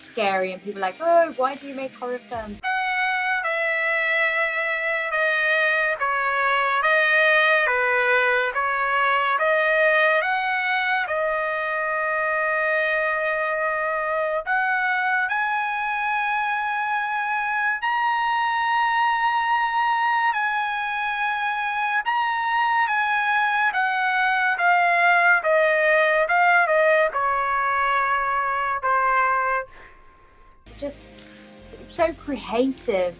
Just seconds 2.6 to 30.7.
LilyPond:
\new Staff \with { instrumentName = "trumpet" } { \time 4/4 \tempo 4 = 71 fis''4 e''2 dis''4 | cis''4 dis''4 b'4 cis''4 | dis''4 fis''4 dis''2~ | dis''2 fis''4 gis''4~ |
gis''2 ais''2~ | ais''4 gis''2 ais''4 | gis''4 fis''4 f''4 dis''4 | f''8 dis''8 cis''2 c''4 | }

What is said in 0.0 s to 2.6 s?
scary and people are like, oh, why do you make horror films?